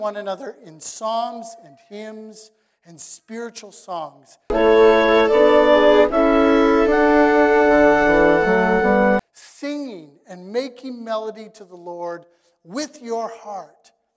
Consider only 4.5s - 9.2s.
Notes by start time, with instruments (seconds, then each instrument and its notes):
4.50 bassoon A3, horn E4, viola A4, clarinet C#5
5.28 bassoon B3, horn D4, clarinet D5
5.71 viola G#4
6.09 bassoon C#4, horn E4, viola A4, clarinet E5
6.86 bassoon D4, horn D4, clarinet F#5
7.68 bassoon D3
8.06 bassoon E3
8.41 bassoon F#3, horn A3
8.82 bassoon G3, horn B3